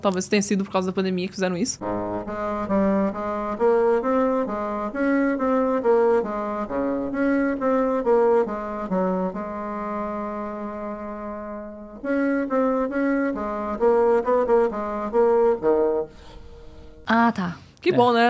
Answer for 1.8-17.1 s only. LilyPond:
\new Staff \with { instrumentName = "bassoon" } { \time 4/4 \tempo 4 = 135 gis,4 gis4 g4 gis4 | ais4 c'4 gis4 cis'4 | c'4 ais4 gis4 cis4 | cis'4 c'4 ais4 gis4 |
fis4 gis2.~ | gis2. cis'4 | c'4 cis'4 gis4 ais4 | b8 ais8 gis4 ais4 dis4 | }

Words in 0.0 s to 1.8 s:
Talvez tenha sido por causa da pandemia que fizeram isso.